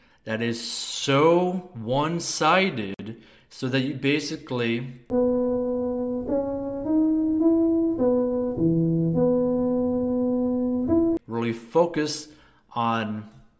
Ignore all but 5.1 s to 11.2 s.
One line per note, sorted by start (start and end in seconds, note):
5.10 6.25 B3
6.27 6.85 C#4
6.85 7.39 D#4
7.39 7.97 E4
7.98 8.56 B3
8.57 9.14 E3
9.14 10.87 B3
10.87 11.16 E4